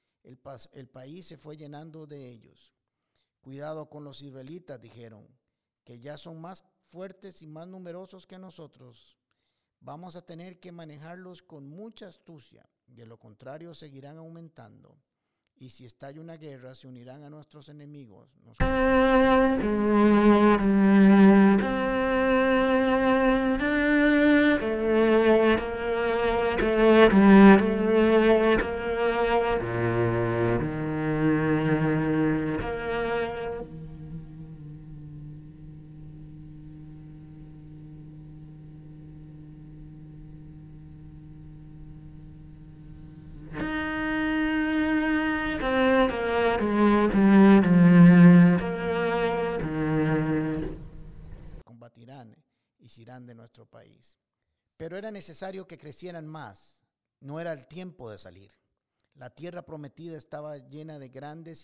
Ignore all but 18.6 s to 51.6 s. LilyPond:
\new Staff \with { instrumentName = "cello" } { \time 4/4 \tempo 4 = 60 c'4 gis4 g4 c'4~ | c'4 d'4 a4 ais4 | a8 g8 a4 ais4 ais,4 | dis2 ais4 dis4~ |
dis1~ | dis1~ | dis4 dis'2 c'8 ais8 | gis8 g8 f4 ais4 dis4 | }